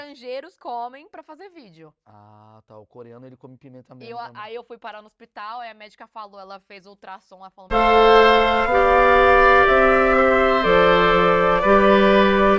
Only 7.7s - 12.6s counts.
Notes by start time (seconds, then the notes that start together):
7.70 A3 A4 C5 F5
8.65 B3
8.71 G4 D5
9.66 C4 E5
10.16 C5
10.62 F3 A4 D5
11.61 G3 G4 B4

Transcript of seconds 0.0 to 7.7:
estrangeiros comem pra fazer vídeo. Ah, tá. O coreano, ele come pimenta mesmo eu- também. aí eu fui parar no hospital, aí a médica falou, ela fez ultrassom, ela falou,